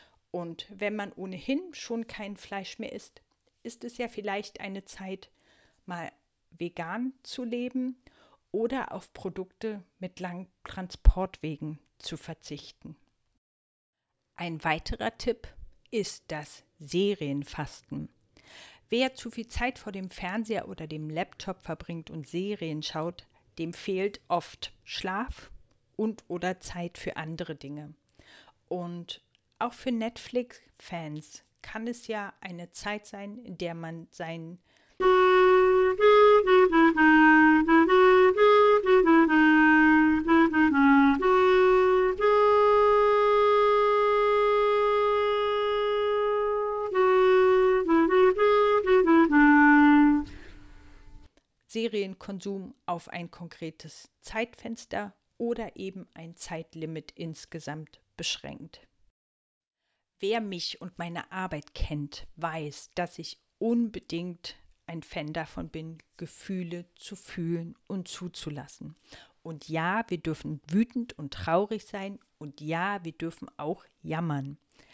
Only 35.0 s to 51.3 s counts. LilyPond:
\new Staff \with { instrumentName = "clarinet" } { \time 4/4 \tempo 4 = 126 fis'2 gis'4 fis'8 e'8 | dis'4. e'8 fis'4 gis'4 | fis'8 e'8 dis'2 e'8 dis'8 | cis'4 fis'2 gis'4~ |
gis'1~ | gis'1~ | gis'4 fis'2 e'8 fis'8 | gis'4 fis'8 e'8 d'2 | }